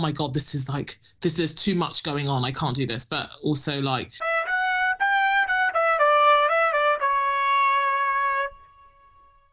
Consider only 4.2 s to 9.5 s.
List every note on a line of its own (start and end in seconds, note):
4.20 4.45 E5
4.46 4.97 F#5
4.99 5.47 G5
5.47 5.72 F#5
5.73 5.99 E5
5.99 6.49 D5
6.49 6.72 E5
6.72 6.98 D5
7.00 8.52 C#5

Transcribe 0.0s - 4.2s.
my God, this is like, this, there's too much going on. I can't do this. But also, like,